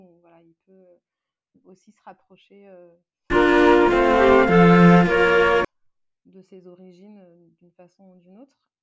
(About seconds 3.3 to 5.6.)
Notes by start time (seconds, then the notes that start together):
3.30 A#3 D4 F4 A#4
3.89 A3 C4 F5
4.17 G4
4.47 F3 F4 A4
5.06 A#3 A#4 C#5